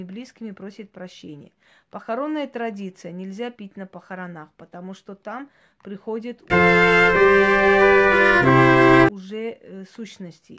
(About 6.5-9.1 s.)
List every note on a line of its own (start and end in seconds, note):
6.50 7.12 F3
6.50 7.14 A4
6.50 7.80 C5
6.50 7.14 F5
7.13 8.40 G3
7.13 8.11 G4
7.13 8.43 D5
7.80 8.44 B4
8.11 8.44 F4
8.40 9.05 C3
8.40 9.08 E4
8.40 9.09 G4
8.40 9.08 C5